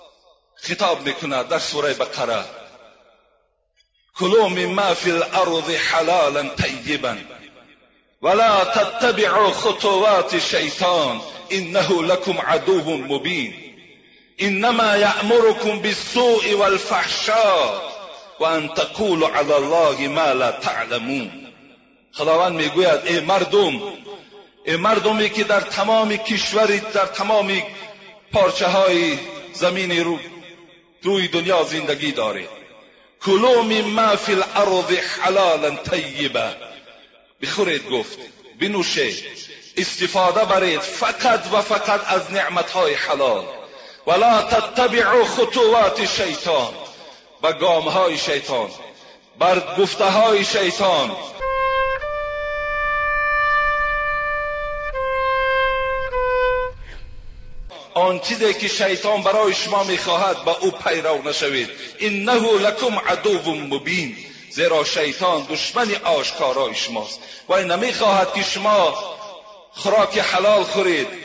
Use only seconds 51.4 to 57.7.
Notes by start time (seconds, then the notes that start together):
51.40 C5
51.99 D5
54.93 C5
56.11 B4